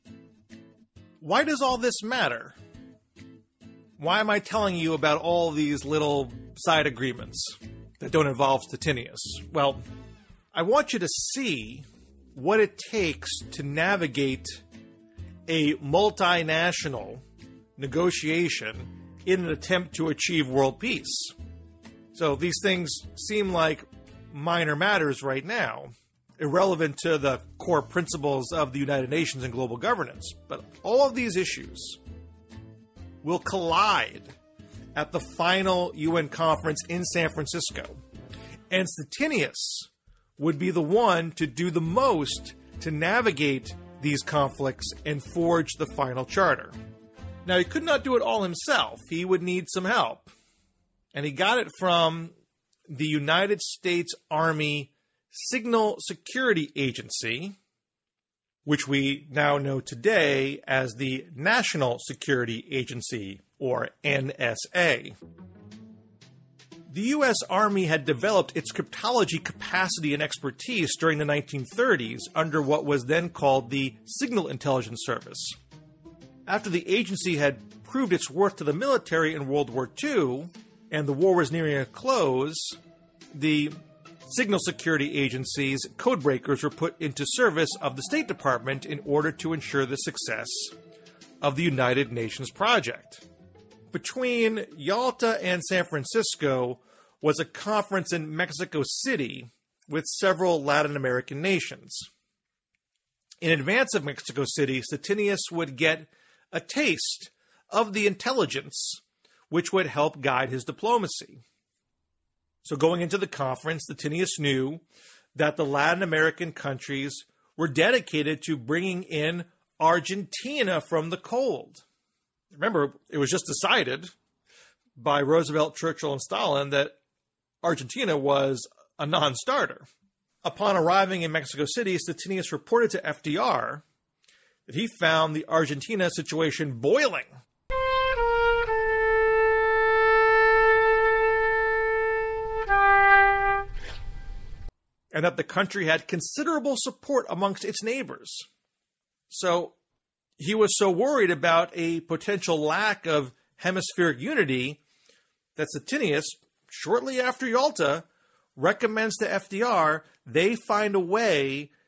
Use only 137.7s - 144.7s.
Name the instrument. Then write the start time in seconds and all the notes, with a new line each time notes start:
oboe
137.70 C5
138.16 A#4
138.67 A4
142.67 G4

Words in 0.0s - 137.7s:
Why does all this matter? Why am I telling you about all these little side agreements that don't involve Stettinius? Well, I want you to see what it takes to navigate a multinational negotiation in an attempt to achieve world peace. So these things seem like minor matters right now, irrelevant to the core principles of the United Nations and global governance. But all of these issues will collide at the final UN conference in San Francisco. And Stettinius would be the one to do the most to navigate these conflicts and forge the final charter. Now, he could not do it all himself, he would need some help. And he got it from the United States Army Signal Security Agency, which we now know today as the National Security Agency, or NSA. The U.S. Army had developed its cryptology capacity and expertise during the 1930s under what was then called the Signal Intelligence Service. After the agency had proved its worth to the military in World War II, and the war was nearing a close, the Signal Security Agency's codebreakers were put into service of the State Department in order to ensure the success of the United Nations project. Between Yalta and San Francisco was a conference in Mexico City with several Latin American nations. In advance of Mexico City, Stettinius would get a taste of the intelligence which would help guide his diplomacy. So going into the conference, Stettinius knew that the Latin American countries were dedicated to bringing in Argentina from the cold. Remember, it was just decided by Roosevelt, Churchill, and Stalin that Argentina was a non starter. Upon arriving in Mexico City, Stettinius reported to FDR that he found the Argentina situation boiling